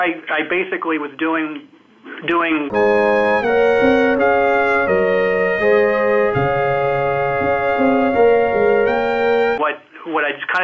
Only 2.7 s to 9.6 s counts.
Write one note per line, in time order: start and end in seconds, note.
2.70 3.41 G#3
2.70 3.43 D#4
2.70 3.43 C5
2.70 3.43 G#5
3.41 3.77 A#3
3.41 4.18 A#4
3.41 5.61 C#5
3.41 4.15 F#5
3.81 4.16 C4
4.16 4.87 C#4
4.16 4.86 G#4
4.16 4.87 F5
4.86 5.58 F#3
4.86 5.58 A#4
4.86 6.32 D#5
5.58 6.31 G#3
5.58 8.13 G#4
5.58 6.33 C5
6.34 7.40 C#3
6.34 9.58 C#5
6.34 8.86 F5
7.40 7.76 C#4
7.77 8.14 C4
8.13 8.51 A#3
8.13 9.58 A#4
8.53 8.86 G#3
8.86 9.58 A#3
8.86 9.58 G5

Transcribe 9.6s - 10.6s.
what what I just kind